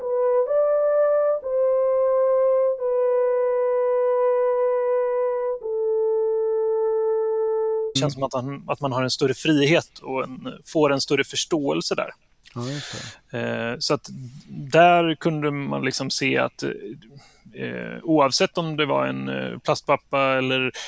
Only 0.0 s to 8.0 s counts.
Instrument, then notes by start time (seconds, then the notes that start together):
horn
0.00 B4
0.46 D5
1.42 C5
2.78 B4
5.61 A4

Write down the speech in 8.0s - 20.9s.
känns som att, han, att man har en större frihet och en, får en större förståelse där. Ja, eh, så att där kunde man liksom se att eh, oavsett om det var en eh, plastpappa eller